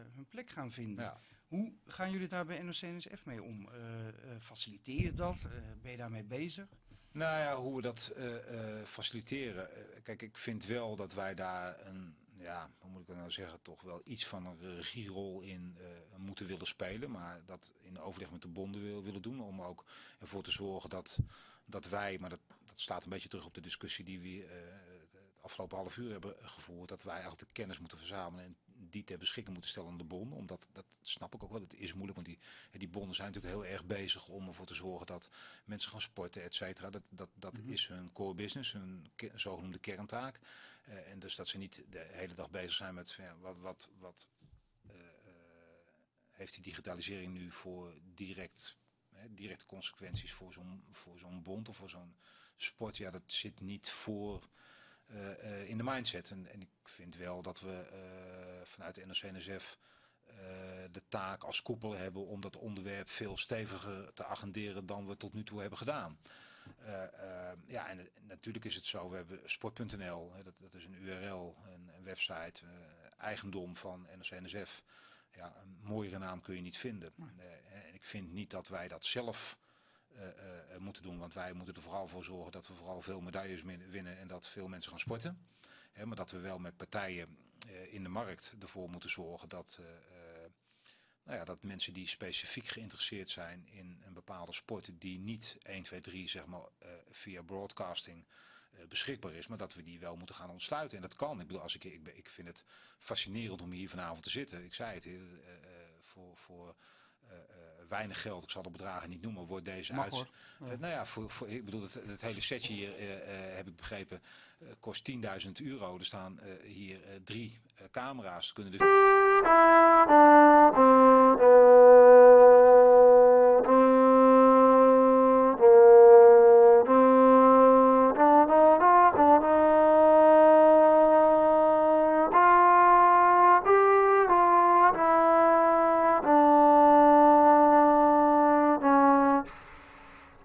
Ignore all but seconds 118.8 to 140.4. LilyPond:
\new Staff \with { instrumentName = "trombone" } { \time 4/4 \tempo 4 = 93 g'4 e'4 d'4 c'4 | b2.~ b8 c'8~ | c'2~ c'8 ais4.~ | ais8 c'2 d'8 dis'8 f'8 |
d'8 dis'2.~ dis'8~ | dis'4 f'2 g'4 | f'4 e'2 d'4~ | d'2. cis'4 | }